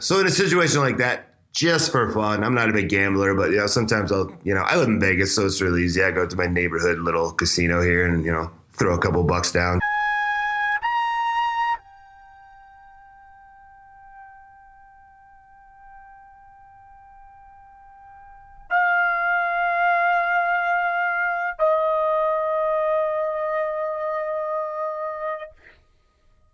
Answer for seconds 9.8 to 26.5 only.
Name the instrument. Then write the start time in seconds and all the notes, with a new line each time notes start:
trumpet
9.80 G#5
10.81 A#5
11.77 G5
18.70 F5
21.58 D#5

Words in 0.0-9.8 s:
So in a situation like that, just for fun, I'm not a big gambler, but you know, sometimes I'll, you know, I live in Vegas, so it's really easy. I go to my neighborhood little casino here, and you know, throw a couple bucks down